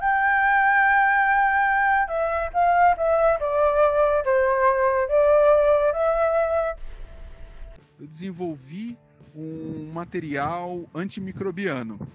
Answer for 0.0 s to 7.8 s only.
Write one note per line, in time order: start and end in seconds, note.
0.00 2.07 G5
2.07 2.50 E5
2.53 2.95 F5
2.97 3.39 E5
3.40 4.24 D5
4.24 5.08 C5
5.08 5.92 D5
5.92 6.76 E5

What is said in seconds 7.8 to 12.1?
eu desenvolvi um material antimicrobiano,